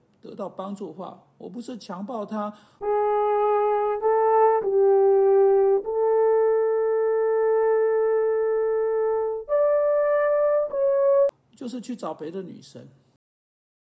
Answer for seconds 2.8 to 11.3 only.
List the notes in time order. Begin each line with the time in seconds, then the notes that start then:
2.81 G#4
4.01 A4
4.62 G4
5.84 A4
9.48 D5
10.70 C#5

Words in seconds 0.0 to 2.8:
得到帮助的话，我不是强暴他，